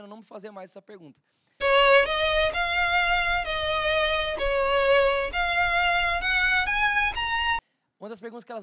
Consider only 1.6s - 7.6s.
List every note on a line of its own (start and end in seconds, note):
1.60 2.05 C#5
2.05 2.51 D#5
2.53 3.44 F5
3.44 4.37 D#5
4.38 5.30 C#5
5.33 6.21 F5
6.21 6.66 F#5
6.66 7.12 G#5
7.15 7.59 A#5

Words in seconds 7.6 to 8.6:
Uma das perguntas que elas